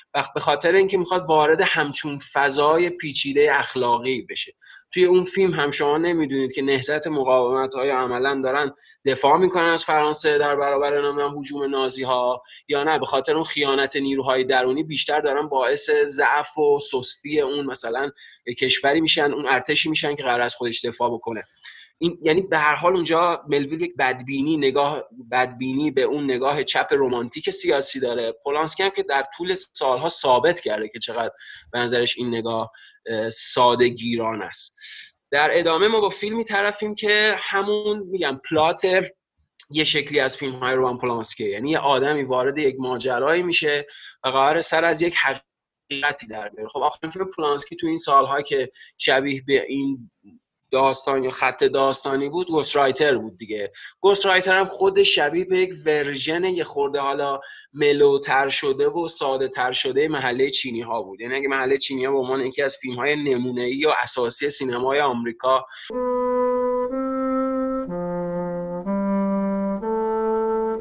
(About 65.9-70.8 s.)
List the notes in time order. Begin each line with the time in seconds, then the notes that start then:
65.90 B3
66.88 C4
67.87 F3
68.84 G3
69.80 A3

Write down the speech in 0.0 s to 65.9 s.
وقت به خاطر اینکه می‌خواد وارد همچون فضای پیچیده اخلاقی بشه. توی اون فیلم هم شما نمی‌دونید که نهضت مقاومت های عملا دارن دفاع می‌کنن از فرانسه در برابر نمی‌دونم هجوم نازی ها یا نه به خاطر اون خیانت نیروهای درونی بیشتر دارن باعث ضعف و سستی اون مثلا کشوری میشن اون ارتشی میشن که قرار از خودش دفاع بکنه. این یعنی به هر حال اونجا ملویل یک بدبینی نگاه بدبینی به اون نگاه چپ رمانتیک سیاسی داره. پولانسکی هم که در طول سالها ثابت کرده که چقدر به نظرش این نگاه اه، ساده گیران است. در ادامه ما با فیلمی طرفیم که همون میگم plot یه شکلی از فیلم های روان پولانسکی یعنی یه آدمی وارد یک ماجرایی میشه و قرار سر از یک حقیقتی در بیاره. خب آخرین فیلم پولانسکی تو این سالها که شبیه به این داستان یا خط داستانی بود Ghost Writer بود دیگه. Ghost Writer هم خود شبیه به یک version یه خورده حالا mellow تر شده و ساده تر شده محله چینی ها بود. یعنی اگه محله چینی ها به عنوان یکی از فیلم های نمونه ای و اساسی سینمای آمریکا